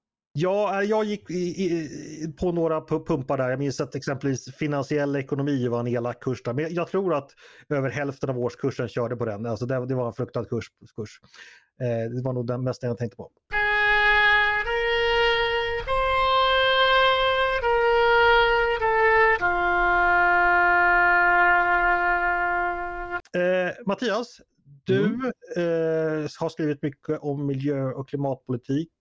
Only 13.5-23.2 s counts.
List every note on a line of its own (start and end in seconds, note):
13.52 14.65 G#4
14.65 15.83 A#4
15.86 17.62 C5
17.62 18.79 A#4
18.79 19.38 A4
19.39 23.20 F4